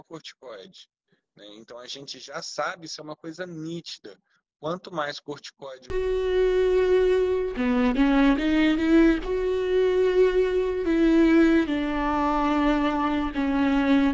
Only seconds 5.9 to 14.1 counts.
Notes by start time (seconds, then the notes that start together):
5.90 F#4
7.56 B3
7.95 C#4
8.38 D#4
8.77 E4
9.24 F#4
10.85 E4
11.66 D4
13.34 C#4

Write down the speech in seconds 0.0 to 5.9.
corticoide. Né? Então a gente já sabe, isso é uma coisa nítida. Quanto mais corticoide